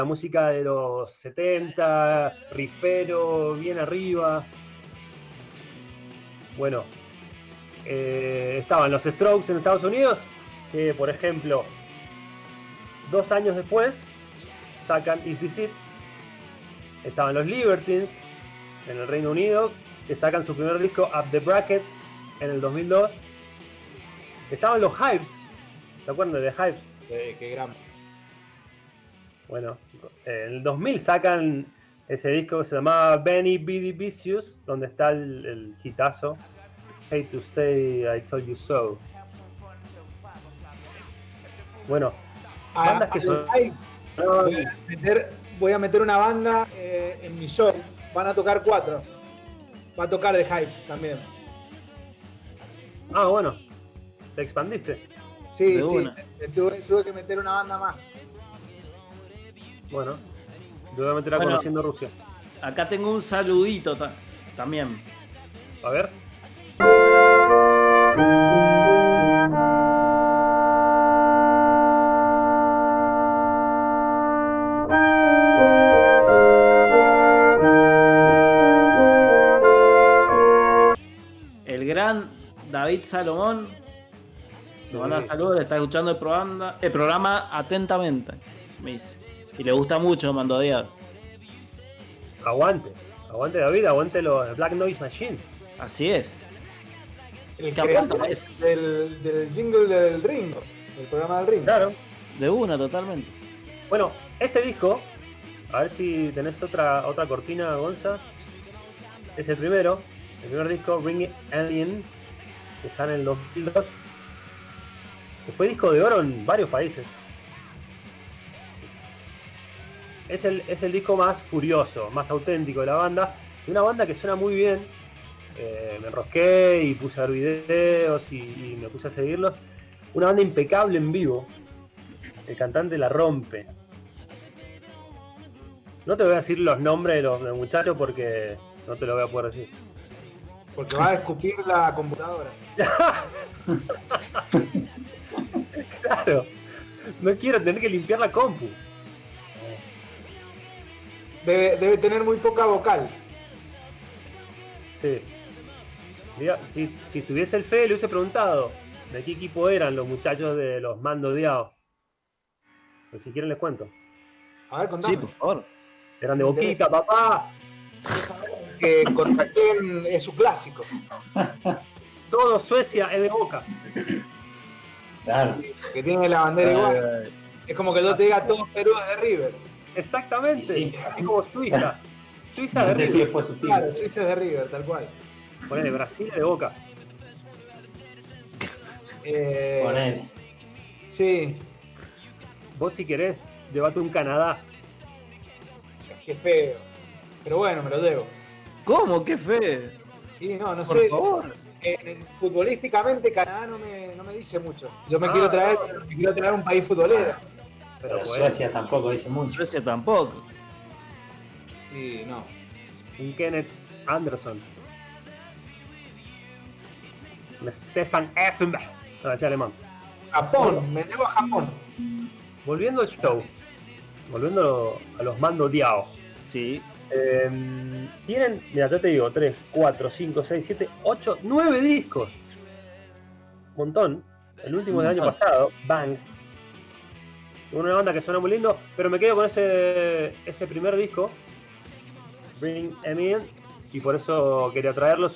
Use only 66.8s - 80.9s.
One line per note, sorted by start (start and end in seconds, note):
66.80 67.46 A3
66.80 68.15 F4
66.80 67.45 C5
66.80 67.47 F5
67.45 68.14 A#3
67.45 75.54 A#4
67.45 68.16 D5
68.15 68.49 D#3
68.15 69.50 D#4
68.15 69.50 G5
68.50 68.84 F3
68.84 69.17 G3
69.18 69.49 D#3
69.49 74.88 A#3
69.49 74.89 D4
69.49 74.89 F5
74.88 75.22 D#4
74.88 76.89 D#4
74.88 76.24 G5
75.22 75.56 D4
75.57 75.91 C4
75.57 76.90 C5
75.92 76.26 A#3
76.26 76.91 G#3
76.26 77.61 F5
76.89 77.58 A#3
76.89 77.56 D4
76.89 78.93 A#4
77.58 78.25 D#3
77.58 79.60 D#4
77.58 79.63 G5
78.27 78.59 D#4
78.59 78.92 D4
78.96 79.27 C4
78.96 80.29 C5
79.27 79.60 A#3
79.60 80.27 A3
79.60 80.95 F4
79.60 80.28 F5
80.28 80.95 A#3
80.28 80.95 A#4
80.28 80.95 C#5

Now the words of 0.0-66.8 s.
la música de los 70, rifero, bien arriba. Bueno, eh, estaban los Strokes en Estados Unidos, que por ejemplo, dos años después sacan Is This It. Estaban los Libertines en el Reino Unido, que sacan su primer disco Up the Bracket en el 2002. Estaban los Hypes, ¿se acuerdan de The Hypes? Qué, qué gran. Bueno, en el 2000 sacan Ese disco se llamaba Benny B.D. Vicious, donde está el, el hitazo Hate to Stay, I Told You So. Bueno, A- bandas que a- son- ay, voy, a meter, voy a meter una banda eh, en mi show. Van a tocar cuatro. Va a tocar The Hype también. Ah, bueno, te expandiste. Sí, De sí. una. Tuve, tuve que meter una banda más. Bueno, te voy a meter a Bueno. conociendo Rusia. Acá tengo un saludito ta- también. A ver,